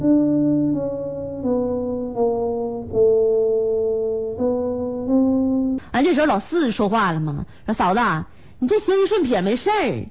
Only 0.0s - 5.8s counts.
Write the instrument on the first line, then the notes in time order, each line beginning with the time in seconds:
tuba
0.00 D4
0.72 C#4
1.43 B3
2.15 A#3
2.92 A3
4.38 B3
5.06 C4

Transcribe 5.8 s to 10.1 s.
完，这时候老四说话了嘛，说嫂子啊，你这鞋一顺撇没事